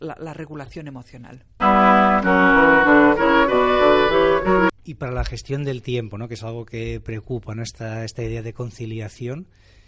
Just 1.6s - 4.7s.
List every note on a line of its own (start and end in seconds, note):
1.60 2.23 G3
1.60 2.22 B3
1.60 2.22 E4
1.60 2.21 B4
2.22 2.53 F#3
2.22 2.83 C#4
2.22 3.16 F#4
2.22 2.84 A#4
2.53 2.84 E3
2.83 3.16 D3
2.83 3.14 D4
2.83 3.16 B4
3.16 3.49 C#3
3.16 3.47 E4
3.16 3.47 A#4
3.16 3.49 C#5
3.47 3.79 B2
3.47 4.09 F#4
3.47 4.41 B4
3.47 4.11 D5
3.79 4.08 D3
4.08 4.39 E3
4.08 4.40 G4
4.08 4.70 C#5
4.42 4.70 F#3
4.42 4.57 F#4
4.42 4.70 A#4
4.57 4.70 E4